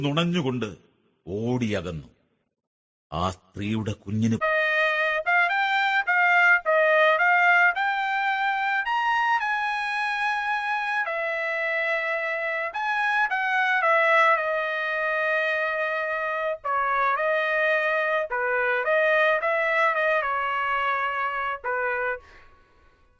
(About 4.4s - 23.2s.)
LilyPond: \new Staff \with { instrumentName = "trumpet" } { \time 4/4 \tempo 4 = 108 dis''4. f''8 g''4 f''4 | dis''4 f''4 g''2 | ais''4 gis''2. | e''2. gis''4 |
fis''4 e''4 dis''2~ | dis''2 cis''4 dis''4~ | dis''4 b'4 dis''4 e''4 | dis''8 cis''2~ cis''8 b'4 | }